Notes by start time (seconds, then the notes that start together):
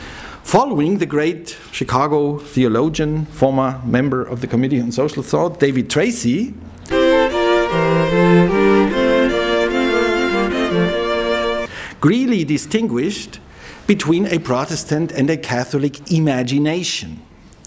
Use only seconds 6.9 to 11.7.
6.90 C4 E4 G4 C5
7.10 A4
7.29 A#3 F4 A#4 D5
7.68 E3 G4 C5
8.09 F3 F4 A4
8.47 G3 G4 A#4
8.54 D4
8.89 A3 C4 F4 C5
9.28 A#3 D5
9.67 A3 C4 F5
9.90 A#3
10.14 C4
10.30 G3 A#3
10.49 A3 C4 D#5
10.70 F3 A3 D5
10.89 A#3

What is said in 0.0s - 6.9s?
Following the great Chicago theologian, former member of the Committee on Social Thought, David Tracy,